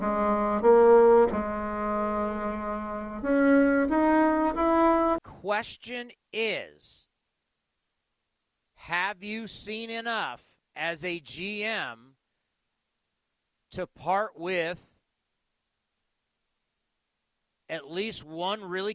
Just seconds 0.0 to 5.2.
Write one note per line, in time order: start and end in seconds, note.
0.00 0.61 G#3
0.61 1.27 A#3
1.32 3.22 G#3
3.22 3.87 C#4
3.89 4.54 D#4
4.55 5.18 E4